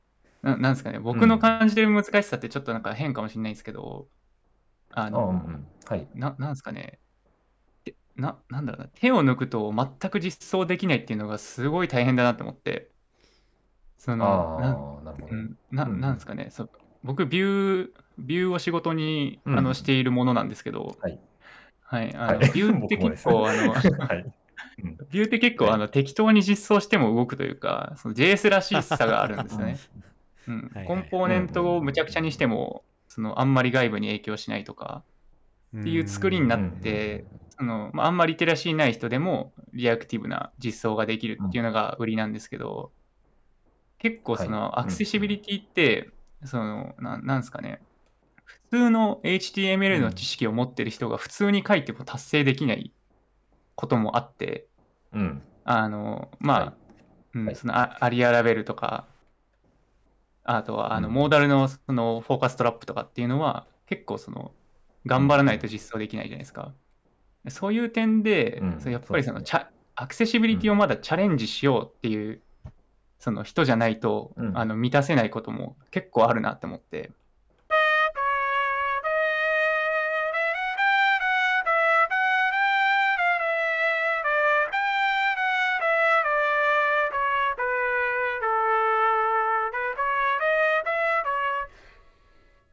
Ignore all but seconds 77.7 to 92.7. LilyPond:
\new Staff \with { instrumentName = "trumpet" } { \time 4/4 \tempo 4 = 137 dis''4 cis''2 dis''4~ | dis''2 e''8 fis''8 g''4 | fis''4 e''4 fis''4 g''4~ | g''8 f''8 e''2 d''4 |
g''4. fis''4 e''4 d''8~ | d''4. cis''4 b'4.~ | b'8 a'2. b'8 | cis''4 dis''4 e''4 cis''4 | }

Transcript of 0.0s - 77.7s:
ななんですかね、僕の感じてる難しさってちょっとなんか変かもしれないですけど、ああの、うんうん。はい。ななんですかね、てななんだろうな、手を抜くと全く実装できないっていうのがすごい大変だなと思って、その、なななうん。なんですかね、そう僕ビュー、ビューを仕事に、うん。あのしているものなんですけど、はい。はい、あのはい。ビューって結構、あの、はい。うん。ビューって結構、あの適当に実装しても動くというか、その JS らしさがあるんですよね。うん。コンポーネントをむちゃくちゃにしても、そのあんまり外部に影響しないとか、っていう作りになってそのまあ、あんまりリテラシーない人でもリアクティブな実装ができるっていうのが売りなんですけど、結構そはい。のアクセシビリティって、そのななんですかね、普通の HTML の知識を持ってる人が普通に書いても達成できない こともあって、うん。あの、まあ、はい。うんはい。そのアアリアラベルとか、あとはあの、うん。モーダルのそのフォーカストラップとかっていうのは、結構その、頑張らないと実装できないじゃないですか。そういう点で、うんやっぱりそのそうですチャ、アクセシビリティをまだチャレンジしようっていう、その人じゃないと、うんあの満たせないことも結構あるなって思って、